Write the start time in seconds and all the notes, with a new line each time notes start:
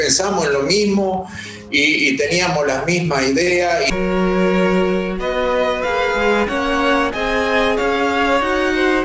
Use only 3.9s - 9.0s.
3.90 F#3 F#4 A#4 C#5
5.18 B3 B4 D#5
5.82 A#3 G#4 F5
6.14 G#3
6.47 A#3 C#4 C#5 F#5
7.11 C4 G#4 D#5 G#5
7.76 C#4 C#5 F5
8.40 D#4 F#4 F#5
8.74 C5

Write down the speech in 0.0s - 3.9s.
pensamos en lo mismo y, y teníamos la misma idea